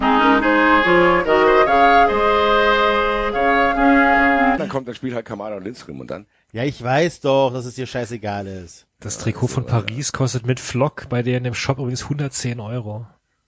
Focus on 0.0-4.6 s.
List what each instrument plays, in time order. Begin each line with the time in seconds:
0.00 bassoon G#3, clarinet C4, oboe D#4, flute G#4
0.18 clarinet C#4, flute A#4
0.39 clarinet D#4, oboe G#4, flute C5
0.84 bassoon F3, clarinet F4, flute C#5
1.24 bassoon D#3, clarinet F#4, oboe A#4, flute D#5
1.46 oboe C5
1.65 bassoon C#3, clarinet G#4, oboe C#5, flute F5
2.07 bassoon G#3, oboe C5, flute D#5
3.32 bassoon C#3, oboe C#5, flute F5
3.75 bassoon C#4, clarinet C#4, oboe G#4
4.16 bassoon C#3
4.36 clarinet C4